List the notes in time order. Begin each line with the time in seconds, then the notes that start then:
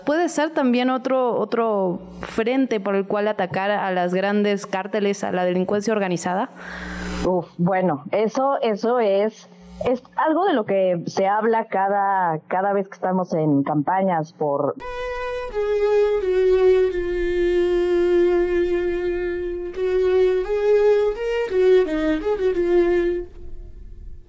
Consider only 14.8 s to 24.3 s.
14.80 B4
15.51 G#4
16.21 F#4
16.90 F4
19.74 F#4
20.44 G#4
21.15 A#4
21.50 F#4
21.85 D#4
22.21 G#4
22.38 F#4
22.54 F4